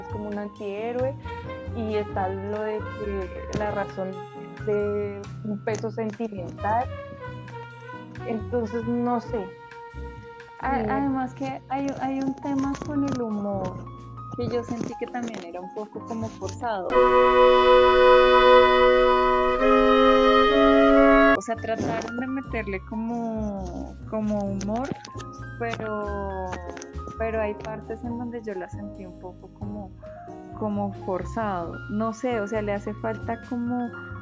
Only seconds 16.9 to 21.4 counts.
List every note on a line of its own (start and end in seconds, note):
16.90 19.57 B3
16.90 19.59 F#4
16.90 19.59 B4
16.90 20.49 D#5
19.57 20.47 C4
19.57 21.35 G#4
19.57 20.93 D#5
20.48 21.35 C#4
20.48 21.35 E5
20.94 21.35 C#5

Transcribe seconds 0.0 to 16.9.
es como un antihéroe y está lo de que la razón de un peso sentimental. Entonces, no sé, Además que hay, hay un tema con el humor que yo sentí que también era un poco como forzado.